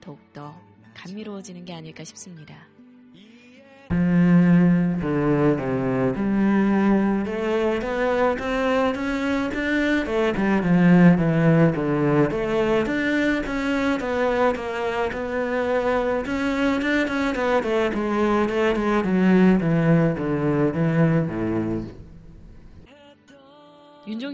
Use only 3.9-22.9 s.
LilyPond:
\new Staff \with { instrumentName = "cello" } { \time 4/4 \tempo 4 = 107 f2 d4 c4 | g2 a4 b4 | c'4 cis'4 d'4 a8 g8 | f4 e4 d4 a4 |
d'4 cis'4 b4 ais4 | b2 cis'4 d'8 cis'8 | b8 a8 gis4 a8 gis8 fis4 | e4 d4 e4 a,4 | }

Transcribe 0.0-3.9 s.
더욱더 감미로워지는 게 아닐까 싶습니다.